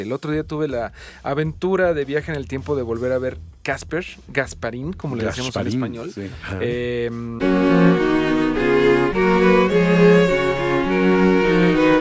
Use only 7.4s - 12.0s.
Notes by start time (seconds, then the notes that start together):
7.40 F#3 A#3 C#4 F#4
7.68 F3
7.97 D#3 D#4
8.26 B3
8.54 C#3 F4 G#4
9.11 F#3 A#3 F#4 A#4
9.41 B4
9.68 F3 G#3 G#4 C#5
10.27 C#3 C#4 F#4
10.57 F4
10.84 F#3 F#4 A#4
11.43 F3 D#4
11.73 D#3 B4